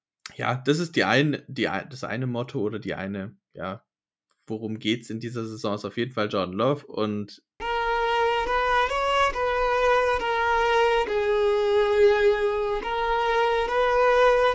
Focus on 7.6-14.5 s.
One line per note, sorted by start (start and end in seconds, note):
7.60 8.46 A#4
8.46 8.89 B4
8.89 9.32 C#5
9.34 10.19 B4
10.19 11.06 A#4
11.07 12.81 G#4
12.83 13.68 A#4
13.68 14.54 B4